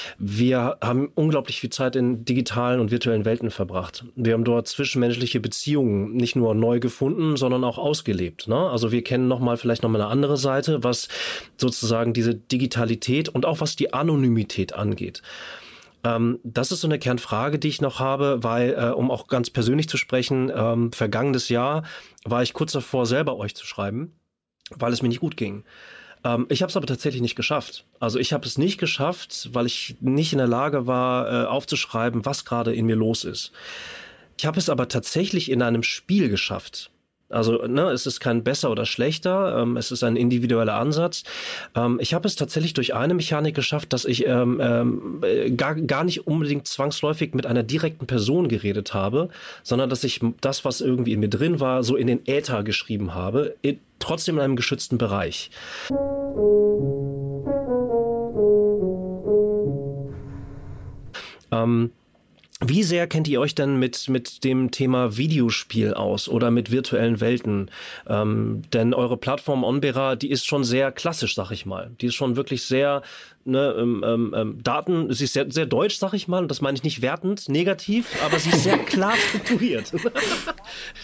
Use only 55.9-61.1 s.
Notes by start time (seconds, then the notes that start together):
55.90 C#4
56.36 G#3
56.78 C#3
57.46 C#4
57.67 B3
57.88 A#3
58.35 G#3
58.79 F#3
59.25 G#3
59.64 C#3